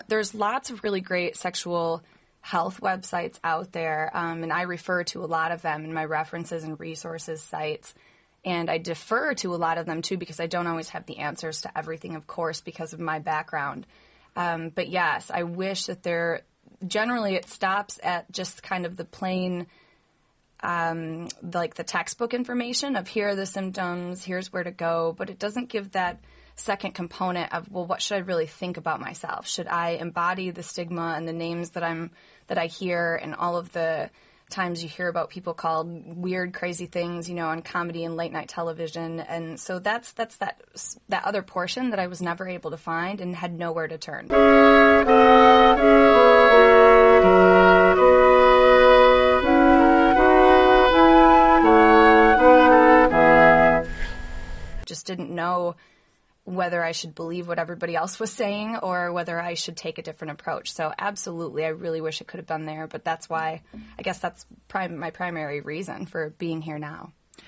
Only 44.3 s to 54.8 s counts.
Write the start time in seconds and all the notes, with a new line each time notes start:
44.30 C#4 G#4 C#5 E5
45.03 C4 A4 D#5 F#5
45.75 C#4 G#4 C#5 E5
46.12 B3
46.49 A#3 F#4
47.22 F#3 A#4
47.94 B3 B4 D#5
49.41 C#4 E4 F#5
49.78 A#4
50.14 D#4 F#4 B4
50.90 E4 G#5
51.62 A3 C#5 F#5
52.35 B3 D#4 B4
52.70 A4
53.08 E3 B3 G#4 E5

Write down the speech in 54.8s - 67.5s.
Just didn't know whether I should believe what everybody else was saying or whether I should take a different approach. So, absolutely, I really wish it could have been there, but that's why I guess that's prime, my primary reason for being here now.